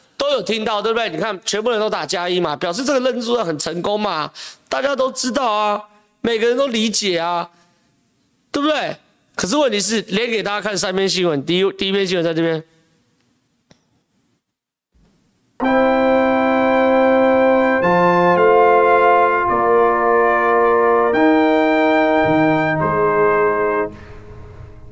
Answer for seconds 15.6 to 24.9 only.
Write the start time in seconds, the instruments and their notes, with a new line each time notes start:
15.60 tuba C4, trombone E4, horn C5, trumpet G5
17.81 tuba F3, trombone F4, trumpet A5
18.35 tuba A3, trumpet F5
19.48 tuba A#3, horn A#4, trumpet D5
21.12 tuba D#4, trombone D#4, trumpet G5
22.24 tuba D#3
22.79 tuba G#3, horn G#4, trumpet C5